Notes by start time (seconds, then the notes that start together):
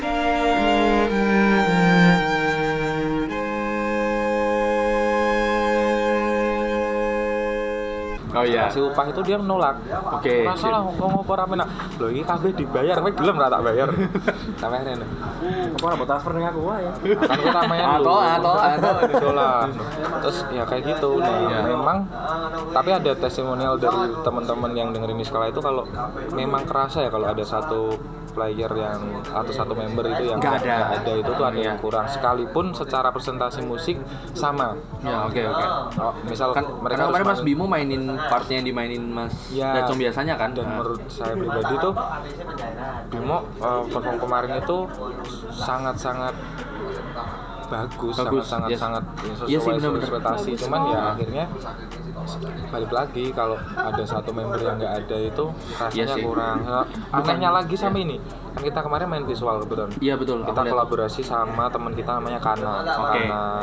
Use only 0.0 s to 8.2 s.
0.00 A#3 D4 A#4 F5
0.57 G#3
1.08 G3 D#4 G5
1.65 F3
2.19 D#3
3.27 G#3 C5 G#5